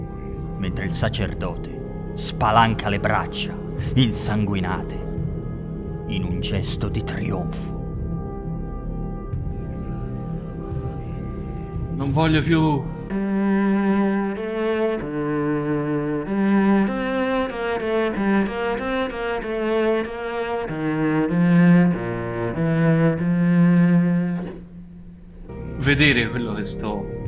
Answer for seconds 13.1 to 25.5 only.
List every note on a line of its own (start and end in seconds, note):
13.10 14.36 G3
14.36 14.99 A3
15.01 16.26 D3
16.26 16.87 G3
16.87 17.50 C4
17.50 17.80 A#3
17.80 18.12 A3
18.16 18.46 G3
18.46 18.78 A#3
18.78 19.10 C4
19.10 19.42 A#3
19.42 20.04 A3
20.04 20.68 A#3
20.68 21.29 D#3
21.29 21.92 F3
21.93 22.54 A#2
22.54 23.17 E3
23.19 24.45 F3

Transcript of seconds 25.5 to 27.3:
vedere quello che sto,